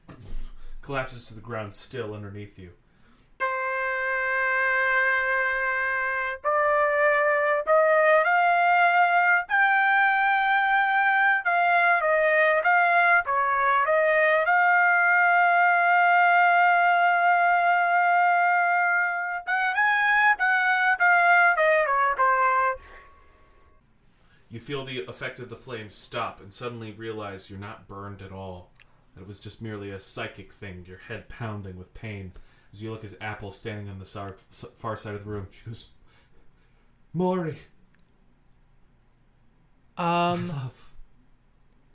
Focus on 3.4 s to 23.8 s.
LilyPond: \new Staff \with { instrumentName = "trumpet" } { \time 4/4 \tempo 4 = 99 c''1~ | c''4 d''2 dis''4 | f''2 g''2~ | g''4~ g''16 f''4 dis''4 f''8.~ |
f''16 cis''4 dis''4 f''4.~ f''16~ | f''1~ | f''2~ f''8 fis''8 gis''4 | fis''4 f''4 dis''8 cis''8 c''4 | }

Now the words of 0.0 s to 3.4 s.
Collapses to the ground still underneath you.